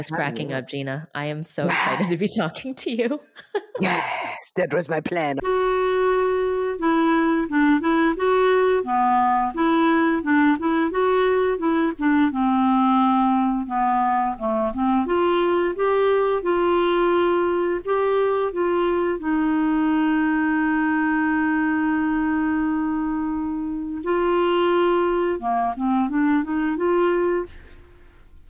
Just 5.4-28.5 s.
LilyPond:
\new Staff \with { instrumentName = "clarinet" } { \time 4/4 \tempo 4 = 87 fis'2 e'4 d'8 e'8 | fis'4 b4 e'4 d'8 e'8 | fis'4 e'8 d'8 c'2 | b4 a8 c'8 f'4 g'4 |
f'2 g'4 f'4 | dis'1~ | dis'2. f'4~ | f'4 ais8 c'8 d'8 dis'8 f'4 | }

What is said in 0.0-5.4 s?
for us cracking me. up, Gina. I am so excited to be talking to you. yes, that was my plan